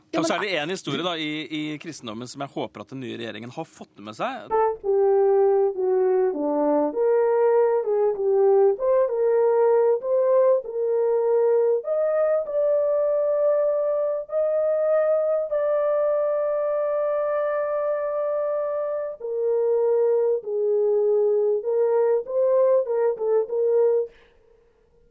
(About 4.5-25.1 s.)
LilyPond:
\new Staff \with { instrumentName = "horn" } { \time 4/4 \tempo 4 = 98 a'8 g'4. fis'4 d'4 | ais'4. gis'8 g'4 c''8 ais'8~ | ais'4 c''4 ais'2 | dis''4 d''2. |
dis''2 d''2~ | d''1 | ais'2 gis'2 | ais'4 c''4 ais'8 a'8 ais'4 | }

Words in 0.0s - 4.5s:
Ja, men... så er det en historie da, i, i kristendommen som jeg håper at den nye regjeringen har fått med seg.